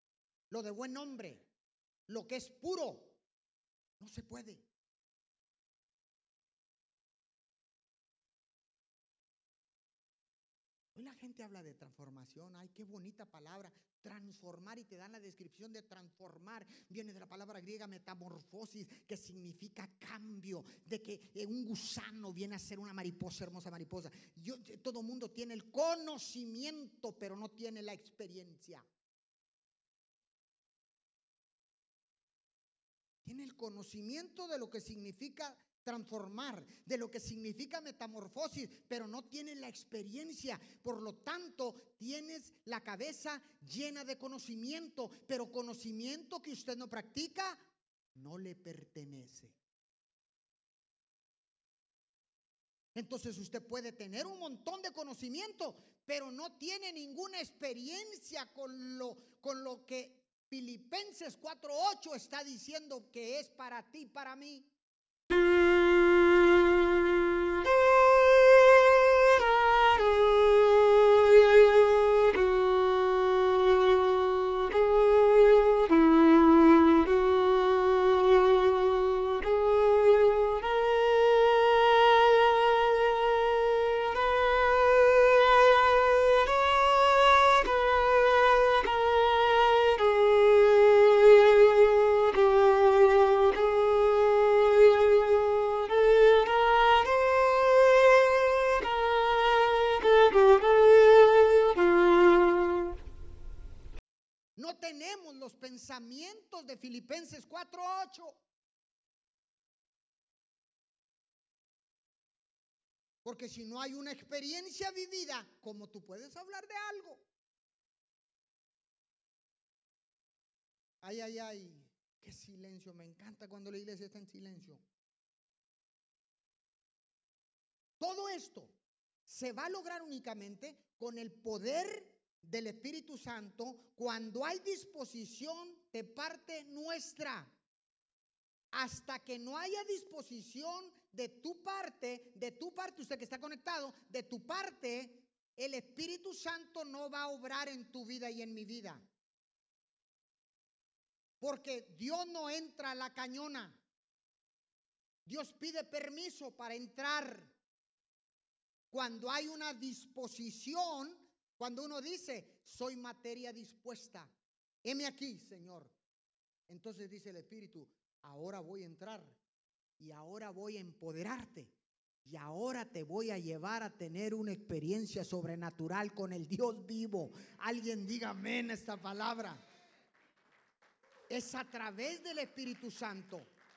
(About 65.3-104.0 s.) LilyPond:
\new Staff \with { instrumentName = "violin" } { \time 4/4 \tempo 4 = 51 f'2 c''4. ais'8 | gis'2 fis'2 | gis'4 e'4 fis'2 | gis'4 ais'2. |
b'2 cis''4 b'4 | ais'4 gis'2 g'4 | gis'2 a'8 ais'8 c''4~ | c''8 ais'4 a'16 g'16 a'4 f'4 | }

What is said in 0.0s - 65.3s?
lo de buen nombre lo que es puro. No se puede. Hoy la gente habla de transformación. Ay, qué bonita palabra. Transformar y te dan la descripción de transformar. Viene de la palabra griega metamorfosis, que significa cambio. De que un gusano viene a ser una mariposa, hermosa mariposa. Yo, todo mundo tiene el conocimiento, pero no tiene la experiencia. tiene el conocimiento de lo que significa transformar, de lo que significa metamorfosis, pero no tiene la experiencia. Por lo tanto, tienes la cabeza llena de conocimiento, pero conocimiento que usted no practica no le pertenece. Entonces usted puede tener un montón de conocimiento, pero no tiene ninguna experiencia con lo, con lo que Filipenses 4.8 está diciendo que es para ti, para mí.